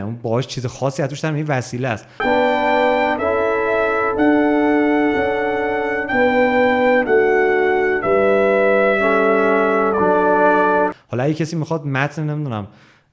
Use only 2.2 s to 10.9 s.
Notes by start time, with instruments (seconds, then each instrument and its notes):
2.20 tuba B3, trombone D4, horn B4, trumpet G5
3.17 tuba C#4, trombone E4, horn A4, trumpet E5
4.16 tuba D4, trombone D4, trumpet F#5
5.15 tuba C#4
6.07 tuba B3, horn B4, trumpet G5
7.05 tuba A3, horn F#4, trumpet F#5
8.01 tuba G3, horn B4, trumpet E5
8.99 trombone C#4, horn A4
9.92 trumpet D5
9.98 tuba F#3, trombone D4